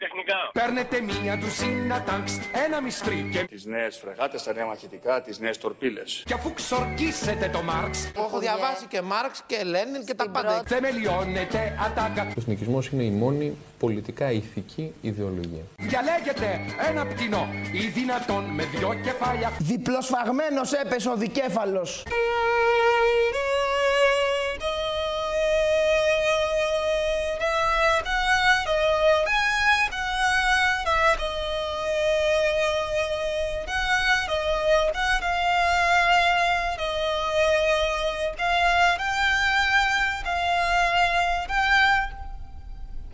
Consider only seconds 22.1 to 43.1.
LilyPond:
\new Staff \with { instrumentName = "violin" } { \time 4/4 \tempo 4 = 96 ais'2 cis''2 | dis''1~ | dis''8 e''4 fis''4 dis''4 gis''8~ | gis''8 fis''4. e''8 dis''4.~ |
dis''2~ dis''8 fis''4 dis''8~ | dis''8 fis''8 f''2~ f''8 dis''8~ | dis''2 f''4 g''4~ | g''4 f''2 g''4 | }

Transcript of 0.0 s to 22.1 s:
καλλιτεχνικά ιδεολογικά. Παίρνετε μία τουσίνα τάγκς, ένα μισθρί και... Τις νέες φρεγάτες, τα νέα μαχητικά, τις νέες τορπίλες. Και αφού ξορκίσετε το Μάρξ, Έχω διαβάσει και Μάρξ και Λένιν και τα πάντα. θεμελιώνετε ατάκα. Ο εθνικισμός είναι η μόνη πολιτικά ηθική ιδεολογία. Διαλέγετε ένα πτηνό ή δυνατόν με δυο κεφάλια. Διπλοσφαγμένος έπεσε ο δικέφαλος.